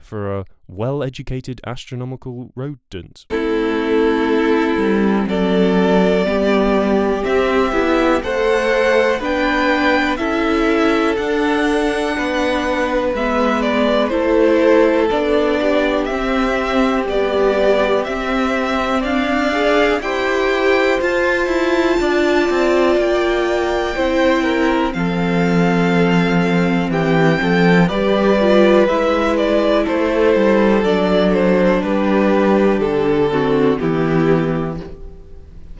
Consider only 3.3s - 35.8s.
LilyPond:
<<
  \new Staff \with { instrumentName = "violin" } { \time 4/4 \tempo 4 = 61 a'2 d''2 | e''4 fis''4 g''4 e''4 | fis''2 e''8 d''8 c''4 | d''4 e''4 d''4 e''4 |
f''4 g''4 a''2 | g''2 f''2 | g''4 d''4 e''8 d''8 c''4 | d''8 c''8 b'4 a'4 g'4 | }
  \new Staff \with { instrumentName = "violin" } { \time 4/4 e'2 a'4 g'4~ | g'4 c''4 b'4 a'4~ | a'4 b'2 a'4~ | a'8 g'2.~ g'8 |
d''4 c''2 d''4~ | d''4 c''8 ais'8 a'2 | g'8 a'8 b'2 a'4~ | a'4 g'4. fis'8 e'4 | }
  \new Staff \with { instrumentName = "viola" } { \time 4/4 c'2. b4 | c'8 e'8 a'4 d'4 e'4 | d'2 b4 e'4 | d'4 c'4 g4 c'4~ |
c'8 gis'8 g'4 f'2~ | f'4 e'4 c'2~ | c'4 g'8 f'8 e'2 | d'2~ d'8 c'8 b4 | }
  \new Staff \with { instrumentName = "cello" } { \time 4/4 a4. g8 fis4 g4 | c'8 b8 a4 b4 cis'4 | d'4 b4 gis4 a4 | b4 c'4 b4 c'4 |
d'4 e'4 f'8 e'8 d'8 c'8 | ais4 c'4 f2 | e8 f8 g4 gis4 a8 g8 | fis4 g4 d4 e4 | }
>>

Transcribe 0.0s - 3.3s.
for a well-educated astronomical rodent